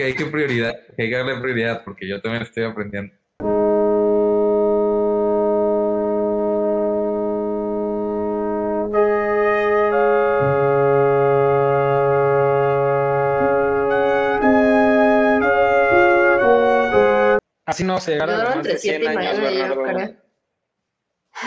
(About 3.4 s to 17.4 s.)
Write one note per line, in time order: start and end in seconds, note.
3.40 10.40 G#3
3.40 8.90 D#4
3.40 9.89 C5
3.40 8.92 G#5
8.92 16.39 G#4
8.92 9.91 D#5
9.89 14.39 C#5
9.89 13.89 F5
10.40 13.39 C#3
13.39 14.39 C#4
13.89 14.39 F#5
14.41 15.40 C4
14.41 15.41 D#5
14.41 15.41 G#5
15.40 15.90 C#4
15.40 16.91 C#5
15.40 16.38 F5
15.91 16.41 F4
16.38 16.91 A#3
16.38 16.89 F#4
16.38 17.38 F#5
16.91 17.39 G#3
16.91 17.39 G#4
16.91 17.39 C5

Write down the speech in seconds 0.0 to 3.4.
hay que prioridad, que hay que darle prioridad, porque yo también estoy aprendiendo.